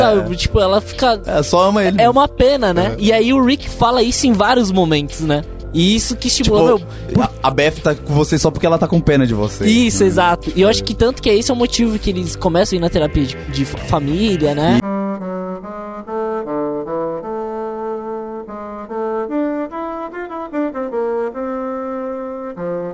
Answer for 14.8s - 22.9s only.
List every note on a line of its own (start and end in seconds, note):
14.81 15.19 G3
15.19 15.60 F#3
15.62 16.03 G#3
16.06 16.44 A3
16.44 16.84 D3
16.84 17.21 E3
17.21 18.44 A3
18.47 18.88 G#3
18.88 19.28 A3
19.28 19.69 D4
19.70 20.11 E4
20.11 20.28 F4
20.28 20.49 E4
20.51 20.72 D4
20.73 20.90 C4
20.90 21.31 A#3
21.33 22.55 C4
22.56 22.94 F3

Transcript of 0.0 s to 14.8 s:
Sabe? Tipo, ela fica. É, só ama ele. É uma pena, né? E aí o Rick fala isso em vários momentos, né? E isso que estimula, Tipo, meu. a- a Beth tá com você só porque ela tá com pena de você. Isso, exato. E eu acho que tanto que esse é o motivo que eles começam a ir na terapia de, de fa- família, né?